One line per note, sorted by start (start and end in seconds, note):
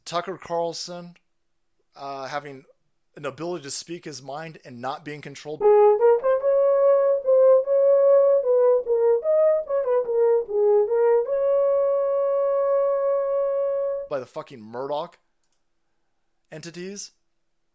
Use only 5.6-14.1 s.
5.60 5.99 G#4
5.99 6.19 A#4
6.22 6.40 C5
6.40 7.21 C#5
7.24 7.64 C5
7.64 8.43 C#5
8.43 8.83 B4
8.86 9.22 A#4
9.22 9.62 D#5
9.66 9.84 C#5
9.84 10.04 B4
10.05 10.45 A#4
10.48 10.87 G#4
10.87 11.25 A#4
11.25 14.09 C#5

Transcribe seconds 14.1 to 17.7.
by the fucking Murdoch entities.